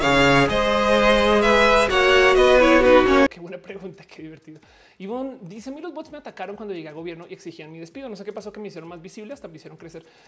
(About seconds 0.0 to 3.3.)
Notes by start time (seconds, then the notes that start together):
0.00 C#3 G#4 C#5 F5
0.48 G#3 C5 D#5
1.41 B4 E5
1.89 A#3 F#4 C#5 F#5
2.35 B3 B4 D#5
2.60 E4 C#5
2.79 D#4 F#4 B4
3.06 A#3 C#4 C#5